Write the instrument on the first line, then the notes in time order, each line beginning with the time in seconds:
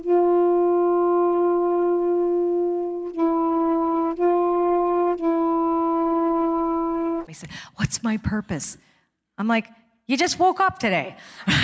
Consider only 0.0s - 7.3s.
saxophone
0.00 F4
3.10 E4
4.14 F4
5.15 E4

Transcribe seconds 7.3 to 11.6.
me and said, What's my purpose? I'm like, You just woke up today.